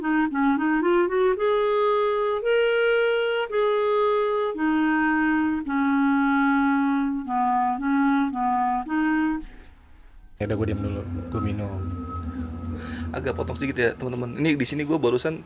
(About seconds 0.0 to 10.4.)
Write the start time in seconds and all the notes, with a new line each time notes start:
0.00 D#4
0.30 C#4
0.57 D#4
0.81 F4
1.08 F#4
1.36 G#4
2.42 A#4
3.49 G#4
4.54 D#4
5.65 C#4
7.25 B3
7.78 C#4
8.30 B3
8.85 D#4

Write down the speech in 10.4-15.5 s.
ya udah gue diam dulu gue minum. Agak potong sedikit ya teman-teman. Ini di sini gue barusan